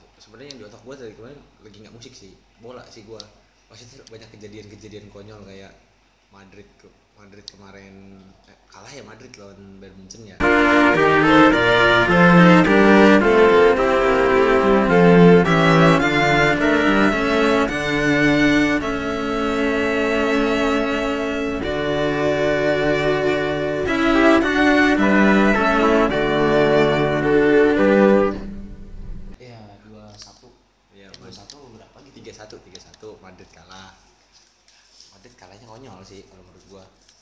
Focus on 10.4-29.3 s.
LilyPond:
<<
  \new Staff \with { instrumentName = "violin" } { \time 4/4 \tempo 4 = 107 ais'4. c''8 d''4 c''4 | ais'4 a'4 g'2 | a'4 e''4 f''4 e''4~ | e''4 fis''2 e''4~ |
e''1 | d''1 | e''4 fis''4 e''2 | d''2 a'4 b'4 | }
  \new Staff \with { instrumentName = "trumpet" } { \time 4/4 f'4 g'8 a'8 ais'4 a'4 | g'4 f'4 e'2 | f'4 g'4 f'4 ais'4 | a'1~ |
a'1~ | a'1~ | a'8 g'8 fis'4 b'4 a'8 e'8 | fis'2. g'4 | }
  \new Staff \with { instrumentName = "cello" } { \time 4/4 d'4 dis'4 f'4. dis'8 | d'4 c'2.~ | c'4 cis'4 d'2 | cis'4 d'2 cis'4~ |
cis'1 | fis'1 | e'4 d'2 cis'4 | a2 d'2 | }
  \new Staff \with { instrumentName = "cello" } { \time 4/4 ais4 dis4 ais,4 f4 | g4 a8 ais8 c'8 ais8 a8 g8 | f4 e4 d4 a8 g8 | a4 d2 a4~ |
a1 | d1 | cis'4 d'4 g4 a4 | d2. g4 | }
>>